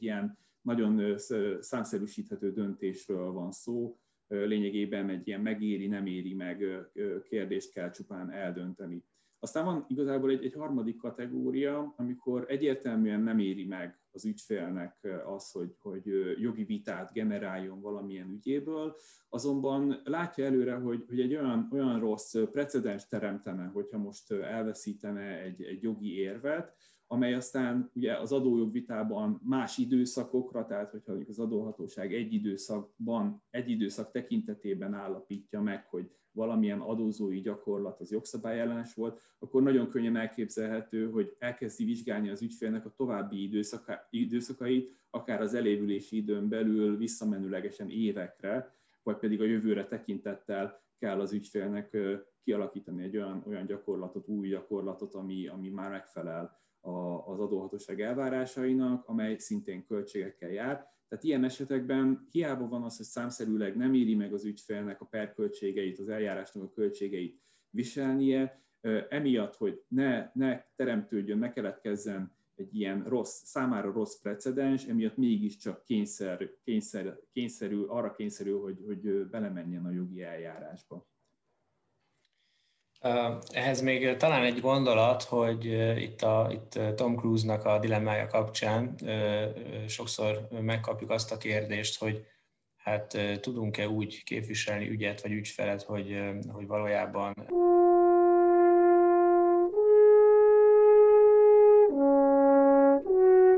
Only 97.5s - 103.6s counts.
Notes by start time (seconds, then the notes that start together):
97.50 F4
99.72 G#4
101.89 C#4
103.05 F#4